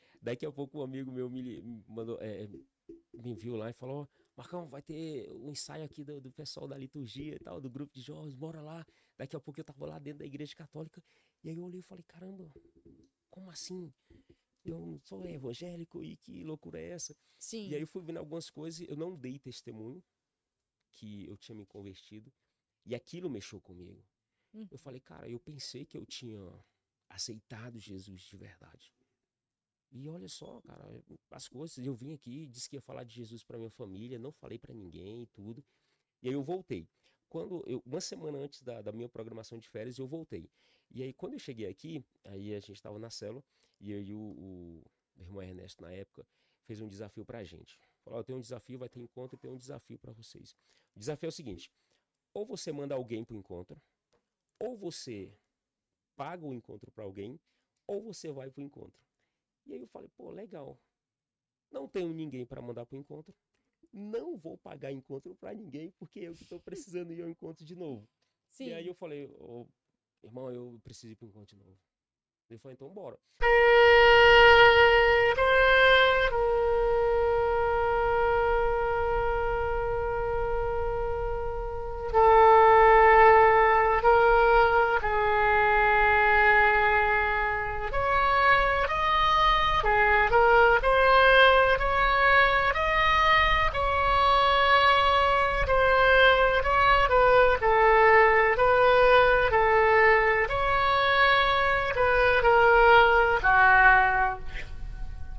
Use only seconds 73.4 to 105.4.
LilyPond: \new Staff \with { instrumentName = "oboe" } { \time 4/4 \tempo 4 = 62 ais'2 c''4 ais'4~ | ais'1~ | ais'4 a'2 ais'4 | gis'2. cis''4 |
dis''4 gis'8 ais'8 c''4 cis''4 | dis''4 cis''2 c''4 | cis''8 b'8 a'4 b'4 a'4 | cis''4. b'8 ais'4 fis'4 | }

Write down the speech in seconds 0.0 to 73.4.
Daqui a pouco um amigo meu me mandou, é, me viu lá e falou, Marcão, vai ter um ensaio aqui do, do, pessoal da liturgia e tal, do grupo de jovens, bora lá. Daqui a pouco eu tava lá dentro da igreja católica, e aí eu olhei e falei, caramba, como assim? Eu sou evangélico e que loucura é essa? Sim. E aí eu fui vendo algumas coisas, eu não dei testemunho que eu tinha me convertido e aquilo mexeu comigo. Hum. Eu falei, cara, eu pensei que eu tinha aceitado Jesus de verdade. E olha só, cara, as coisas, eu vim aqui, disse que ia falar de Jesus para minha família, não falei para ninguém e tudo. E aí eu voltei quando eu, uma semana antes da, da, minha programação de férias, eu voltei. E aí, quando eu cheguei aqui, aí a gente estava na célula, e aí o, o meu irmão Ernesto, na época, fez um desafio pra gente. Falou: eu tenho um desafio, vai ter encontro, tem um desafio para vocês. O desafio é o seguinte: ou você manda alguém pro encontro, ou você paga o encontro para alguém, ou você vai pro encontro. E aí eu falei: pô, legal. Não tenho ninguém para mandar pro encontro não vou pagar encontro para ninguém, porque eu que estou precisando ir ao encontro de novo. Sim. E aí eu falei, oh, irmão, eu preciso ir para o encontro de novo. Ele falou, então bora.